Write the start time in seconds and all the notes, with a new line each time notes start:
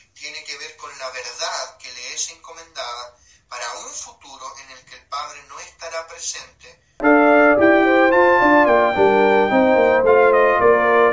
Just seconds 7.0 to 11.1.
7.00 D4 A4 D5 F5
7.57 E4 G4 G5
7.84 C5
8.11 F4 A5
8.39 D4 D5
8.65 A#3 G5
8.94 G3 D4 A#4
9.49 C4 D#4 C5
9.75 A#3
10.02 A3 F4 F5
10.33 D#5
10.60 A#3 A#4 D5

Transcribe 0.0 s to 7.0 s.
tiene que ver con la verdad que le es encomendada para un futuro en el que el Padre no estará presente